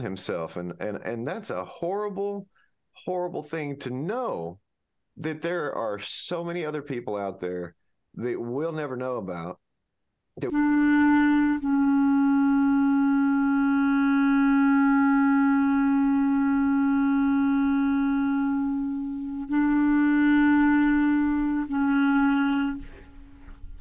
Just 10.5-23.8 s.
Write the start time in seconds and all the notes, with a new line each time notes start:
10.50 D4
11.60 C#4
19.49 D4
21.68 C#4